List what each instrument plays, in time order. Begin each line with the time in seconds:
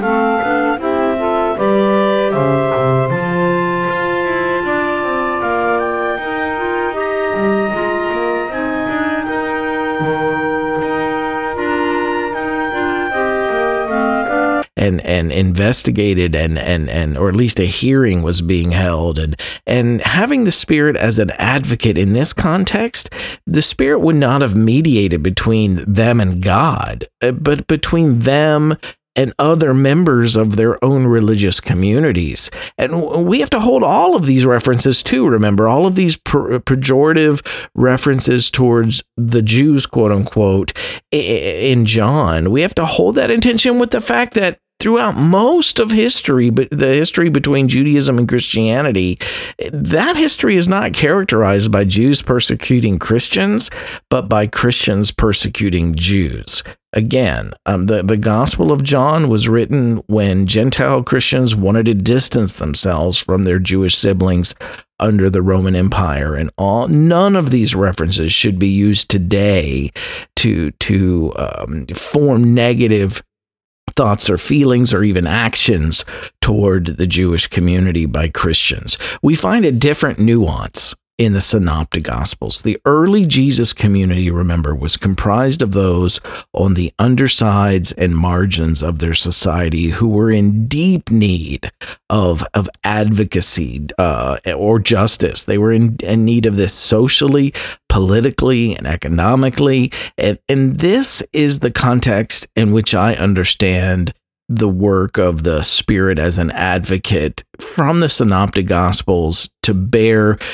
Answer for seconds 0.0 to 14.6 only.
0.00 double bass A3, clarinet C4 F5, saxophone A4
0.42 double bass B3, clarinet D4
0.77 double bass C4, clarinet E4 E5, saxophone G4
1.17 clarinet F4, saxophone A4
1.55 double bass G3, clarinet G4 D5, saxophone B4
2.31 double bass C#3, saxophone C5, clarinet E5
2.76 double bass C3
3.10 double bass F3, clarinet F4 A5
3.88 double bass F4
4.24 double bass E4
4.64 double bass D4, saxophone D5
5.02 double bass C4
5.40 double bass A#3, clarinet F5
5.78 clarinet G5
6.17 double bass D#4, clarinet D#4, saxophone A#4
6.57 clarinet F4
6.92 clarinet G4 A#5, saxophone D#5
7.33 double bass G3
7.72 double bass G#3, clarinet F4
8.12 double bass A#3
8.48 double bass C4, clarinet D#4 G#5
8.88 double bass D4
9.23 double bass D#4, saxophone A#4, clarinet G5
10.00 double bass D#3
10.81 double bass D#4
11.54 double bass D4, clarinet F4 A#5
12.33 clarinet D#4 G5, double bass D#4
12.72 double bass D4, clarinet F4
13.09 double bass C4, clarinet G4, saxophone D#5
13.49 double bass A#3
13.86 double bass A3, clarinet C4 F5
14.26 double bass B3, clarinet D4, saxophone D5